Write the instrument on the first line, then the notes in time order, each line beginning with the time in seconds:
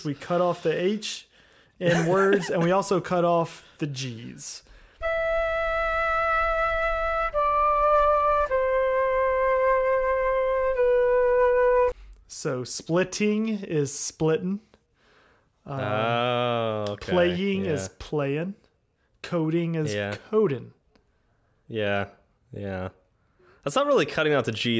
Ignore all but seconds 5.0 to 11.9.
flute
5.01 E5
7.32 D5
8.49 C5
10.75 B4